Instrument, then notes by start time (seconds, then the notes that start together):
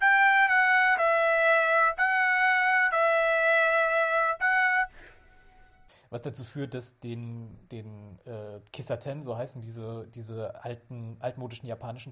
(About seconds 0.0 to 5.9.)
trumpet
0.00 G5
0.48 F#5
0.98 E5
1.97 F#5
2.91 E5
4.39 F#5